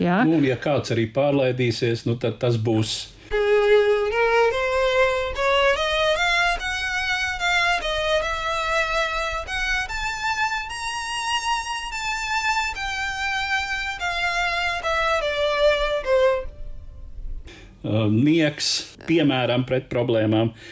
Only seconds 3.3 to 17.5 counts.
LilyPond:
\new Staff \with { instrumentName = "violin" } { \time 4/4 \tempo 4 = 146 gis'2 ais'4 c''4~ | c''4 cis''4 dis''4 f''4 | fis''2 f''4 dis''4 | e''2. fis''4 |
a''2 ais''2~ | ais''4 a''2 g''4~ | g''2 f''2 | e''4 d''2 c''4 | }